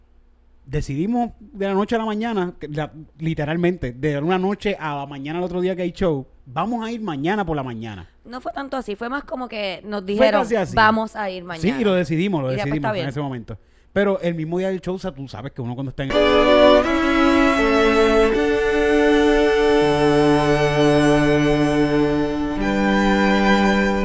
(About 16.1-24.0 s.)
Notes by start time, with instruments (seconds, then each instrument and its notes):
16.10 cello B3, viola D4, violin G#4 D5
16.48 violin F#4
16.83 viola C#4, cello C#4, violin E4 E5
17.57 cello A3, violin A4
18.34 cello D4, viola D4, violin F#5
19.81 cello D3
22.57 cello G3, violin B4 G5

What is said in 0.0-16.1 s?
decidimos de la noche a la mañana, la- literalmente, de una noche a la mañana al otro día que hay show, vamos a ir mañana por la mañana. No fue tanto así, fue más como que nos dijeron, vamos a ir mañana. Sí, y lo decidimos, lo Y decidimos en ese momento. Pero el mismo día del show, o sea, tú sabes que uno cuando está en